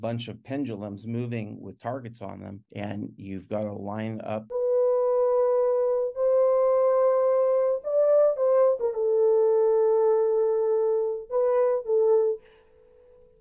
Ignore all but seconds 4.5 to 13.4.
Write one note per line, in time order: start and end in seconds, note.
4.50 6.14 B4
6.14 7.81 C5
7.84 8.36 D5
8.36 8.78 C5
8.79 8.93 A#4
8.93 11.29 A4
11.29 11.85 B4
11.85 12.40 A4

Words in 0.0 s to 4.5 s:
bunch of pendulums moving with targets on them, and you've got to line up